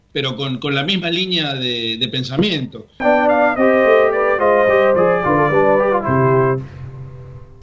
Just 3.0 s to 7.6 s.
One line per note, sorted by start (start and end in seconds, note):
3.00 3.57 B3
3.00 3.57 D4
3.00 3.56 D5
3.00 3.28 G5
3.28 3.56 F5
3.56 3.84 C4
3.56 4.38 G4
3.56 4.12 C5
3.56 4.11 D#5
3.84 4.38 A3
4.12 4.38 B4
4.12 4.39 D5
4.38 4.66 G#3
4.38 4.66 F4
4.38 5.21 C5
4.38 4.94 D#5
4.67 4.94 G3
4.67 4.96 G4
4.95 5.22 F3
4.95 5.24 G#4
4.95 6.04 D5
5.24 5.50 D3
5.24 5.51 F4
5.24 5.37 B4
5.37 5.48 A4
5.48 6.05 G3
5.48 5.78 D4
5.48 6.03 B4
5.78 5.92 G4
5.92 6.01 F4
6.01 6.62 C3
6.01 6.56 E4
6.01 6.61 G4
6.01 6.59 C5